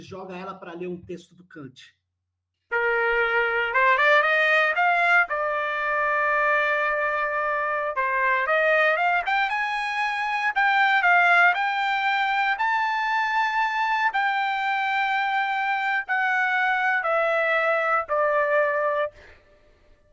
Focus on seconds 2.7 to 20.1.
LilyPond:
\new Staff \with { instrumentName = "trumpet" } { \time 4/4 \tempo 4 = 117 ais'2 c''8 d''8 dis''4 | f''4 d''2.~ | d''2~ d''16 c''4 dis''8.~ | dis''16 f''8 g''8 gis''2 g''8.~ |
g''16 f''4 g''2 a''8.~ | a''2~ a''16 g''4.~ g''16~ | g''2 fis''2 | e''2 d''2 | }